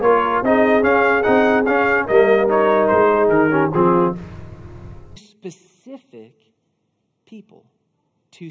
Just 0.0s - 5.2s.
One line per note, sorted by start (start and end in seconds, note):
0.00 0.41 A#3
0.00 0.44 F4
0.00 0.45 A#4
0.00 0.42 C#5
0.42 0.83 C4
0.42 0.81 D#4
0.42 2.05 G#4
0.42 0.83 D#5
0.81 1.23 C#4
0.81 1.24 C#4
0.81 1.23 F5
1.23 1.67 C4
1.23 1.64 D#4
1.23 1.64 F#5
1.65 2.08 C#4
1.65 2.06 F5
2.05 2.91 G3
2.05 2.48 A#3
2.05 3.08 A#4
2.05 2.48 D#5
2.48 3.50 D#4
2.48 2.87 C#5
2.87 3.29 G#3
2.87 3.28 C5
3.11 3.50 G#4
3.29 3.70 D#3
3.29 3.70 A#4
3.50 3.71 C#4
3.50 3.71 G4
3.73 4.14 F3
3.73 4.15 C4
3.73 4.17 F4
3.73 4.14 G#4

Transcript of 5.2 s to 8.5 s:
specific people, to